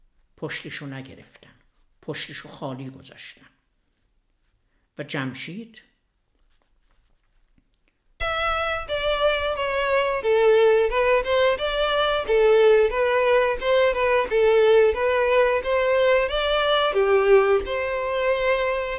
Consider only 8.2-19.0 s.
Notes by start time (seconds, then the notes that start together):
8.20 E5
8.88 D5
9.55 C#5
10.22 A4
10.89 B4
11.24 C5
11.58 D5
12.27 A4
12.89 B4
13.60 C5
13.93 B4
14.30 A4
14.94 B4
15.63 C5
16.28 D5
16.93 G4
17.65 C5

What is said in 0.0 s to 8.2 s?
پشتشو نگرفتن پشتشو خالی گذاشتن. و جمشید